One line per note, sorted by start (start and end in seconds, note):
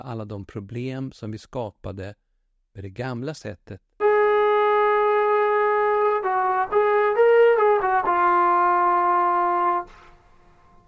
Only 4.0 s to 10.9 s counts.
4.00 6.23 G#4
6.23 6.68 F#4
6.71 7.15 G#4
7.15 7.57 A#4
7.57 7.80 G#4
7.81 8.04 F#4
8.05 9.86 F4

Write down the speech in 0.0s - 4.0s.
alla de problem som vi skapade med det gamla sättet